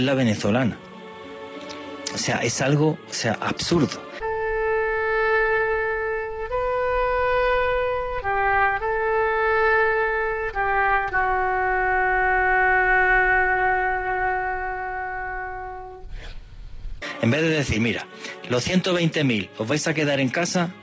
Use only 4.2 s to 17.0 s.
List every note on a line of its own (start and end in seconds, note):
4.20 6.50 A4
6.50 8.22 B4
8.22 8.79 G4
8.80 10.53 A4
10.54 11.11 G4
11.11 16.02 F#4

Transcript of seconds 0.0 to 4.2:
la venezolana. O sea, es algo o sea, absurdo.